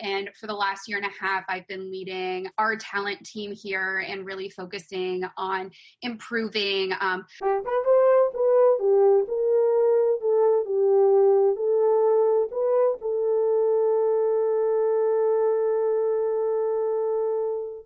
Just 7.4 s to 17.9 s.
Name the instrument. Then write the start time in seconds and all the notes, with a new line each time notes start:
horn
7.41 G4
7.64 B4
7.84 C5
8.34 B4
8.79 G4
9.28 A#4
10.20 A4
10.65 G4
11.55 A4
12.51 B4
13.01 A4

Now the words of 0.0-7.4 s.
And for the last year and a half, I've been leading our talent team here and really focusing on improving um,